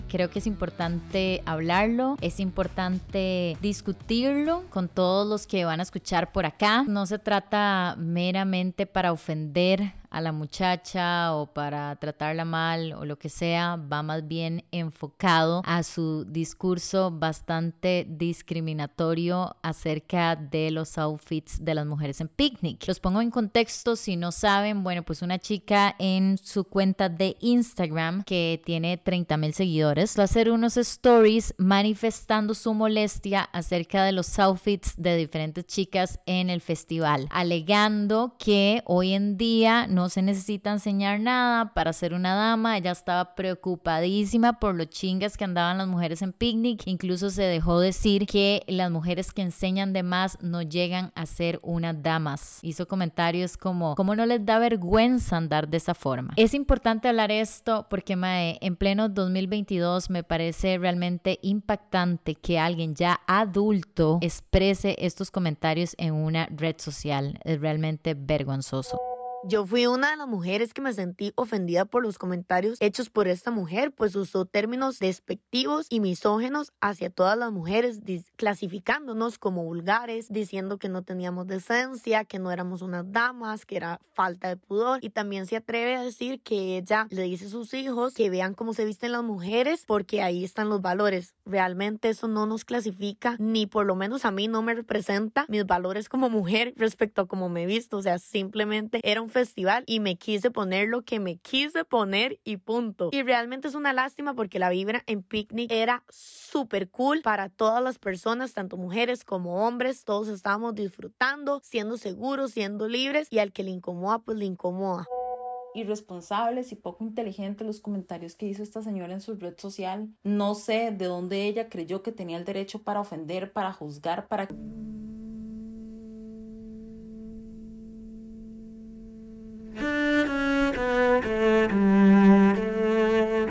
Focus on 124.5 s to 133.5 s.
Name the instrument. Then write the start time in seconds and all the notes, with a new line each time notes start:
cello
124.50 A3
129.80 D4
130.27 C#4
130.76 B3
131.23 A3
131.70 G3
132.55 A3